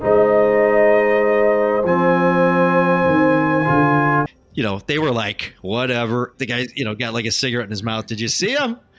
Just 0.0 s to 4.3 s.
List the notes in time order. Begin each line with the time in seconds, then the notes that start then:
0.00 G#3 D#4 C5 D#5
1.83 F3 C4 G#5
3.05 D#3
3.64 D3 F4